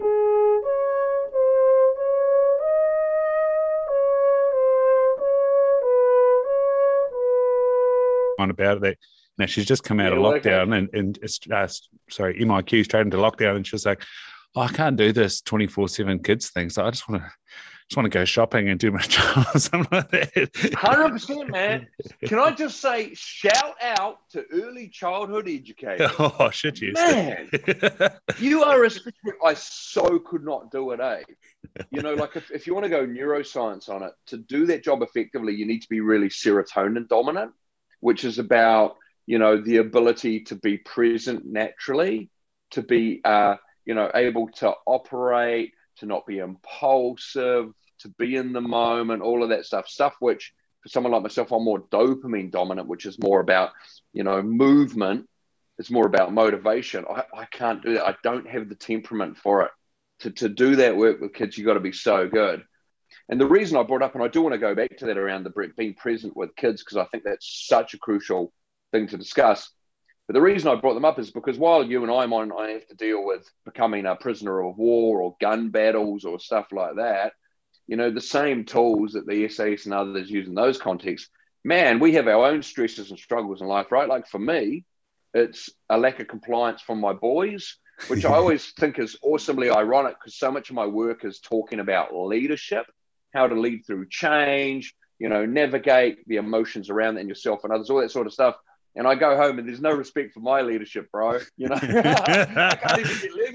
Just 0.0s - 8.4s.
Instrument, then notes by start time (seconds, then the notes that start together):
horn
0.00 G#4
0.62 C#5
1.32 C5
1.95 C#5
2.59 D#5
3.87 C#5
4.52 C5
5.18 C#5
5.82 B4
6.43 C#5
7.11 B4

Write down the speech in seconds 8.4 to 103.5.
on about. That now she's just come out yeah, of lockdown, okay. and and it's uh, sorry, MIQ straight into lockdown, and she was like, oh, I can't do this twenty four seven kids thing. So I just want to just want to go shopping and do my job or something like that. Hundred percent, man. Can I just say, shout out to early childhood education. Oh shit, you man! you are a. I so could not do it, eh? You know, like if, if you want to go neuroscience on it, to do that job effectively, you need to be really serotonin dominant, which is about you know the ability to be present naturally, to be uh, you know able to operate to not be impulsive, to be in the moment, all of that stuff. Stuff which, for someone like myself, I'm more dopamine dominant, which is more about, you know, movement. It's more about motivation. I, I can't do that. I don't have the temperament for it. To, to do that work with kids, you've got to be so good. And the reason I brought up, and I do want to go back to that around the being present with kids, because I think that's such a crucial thing to discuss, but the reason I brought them up is because while you and I might I have to deal with becoming a prisoner of war or gun battles or stuff like that, you know, the same tools that the SAS and others use in those contexts, man, we have our own stresses and struggles in life, right? Like for me, it's a lack of compliance from my boys, which I always think is awesomely ironic because so much of my work is talking about leadership, how to lead through change, you know, navigate the emotions around that and yourself and others, all that sort of stuff and I go home and there's no respect for my leadership, bro. You know, I can't even get